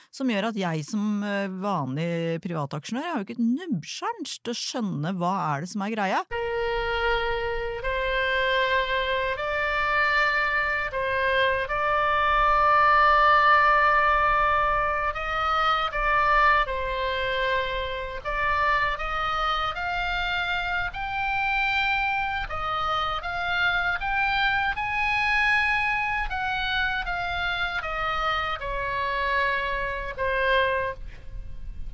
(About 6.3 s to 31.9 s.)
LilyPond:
\new Staff \with { instrumentName = "oboe" } { \time 4/4 \tempo 4 = 78 ais'2 c''2 | d''2 c''4 d''4~ | d''2.~ d''8 dis''8~ | dis''8 d''4 c''2 d''8~ |
d''8 dis''4 f''4. g''4~ | g''4 dis''4 f''4 g''4 | gis''2 fis''4 f''4 | dis''4 cis''2 c''4 | }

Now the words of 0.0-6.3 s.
som gjør at jeg som eh, vanlig privataksjonær har jo ikke et nubbsjans til å skjønne hva er det som er greia.